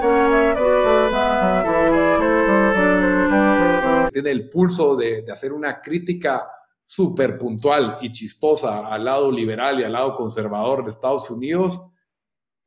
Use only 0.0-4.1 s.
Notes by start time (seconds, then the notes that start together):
0.00 A#3 C#4 C#5 F#5
0.30 E5
0.54 B3 F#4 B4 D5
0.83 A3
1.09 G#3 B3 E5
1.40 F#3
1.63 E3 E4 A4
1.90 G#4 D5
2.17 A3 A4 C5
2.46 G3
2.73 F#3 D4 D5
3.01 C5
3.28 G3 G4 B4
3.57 F3
3.80 E3 C4 C5